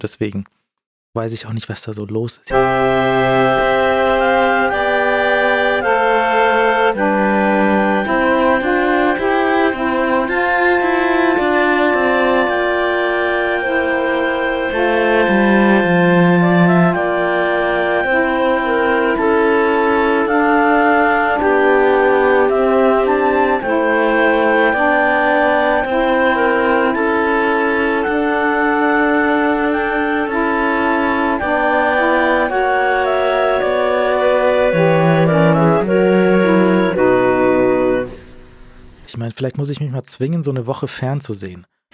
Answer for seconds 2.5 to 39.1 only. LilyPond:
<<
  \new Staff \with { instrumentName = "clarinet" } { \time 4/4 \tempo 4 = 54 e''4. f''8 g''4 f''4 | g''2. a''4~ | a''4 g''2 a''4~ | a''4 g''2 a''4 |
f''4 g''4 e''8 a''8 g''4~ | g''2 a''4 fis''4~ | fis''8 g''8 a''4 g''4 fis''8 e''8 | d''4 cis''8 d''16 e''16 cis''4 b'4 | }
  \new Staff \with { instrumentName = "clarinet" } { \time 4/4 c''2 d''4 c''4 | b'4 c''2. | d''2 c''2~ | c''8 d''16 e''16 d''4 c''8 ais'8 a'4~ |
a'4 g'2 c''4 | d''4 c''8 ais'8 a'2~ | a'2 d''4 cis''4~ | cis''8 b'4 ais'16 gis'16 ais'4 fis'4 | }
  \new Staff \with { instrumentName = "saxophone" } { \time 4/4 g'2. a'4 | d'4 e'8 f'8 g'8 e'8 f'4~ | f'2 e'4 f'4~ | f'2 e'2 |
d'2 c'8 d'8 e'4 | d'4 e'2 d'4~ | d'4 e'4 d'8 e'8 fis'4~ | fis'4 g'8 cis'8 fis'8 e'8 dis'4 | }
  \new Staff \with { instrumentName = "cello" } { \time 4/4 c4 c'4 b4 a4 | g4 c'8 d'8 e'8 c'8 f'8 e'8 | d'8 c'8 ais2 a8 g8 | f4 ais4 c'4 cis'4 |
d'4 b4 c'4 a4 | b4 c'4 cis'4 d'4~ | d'4 cis'4 b4 ais4 | b4 e4 fis4 b,4 | }
>>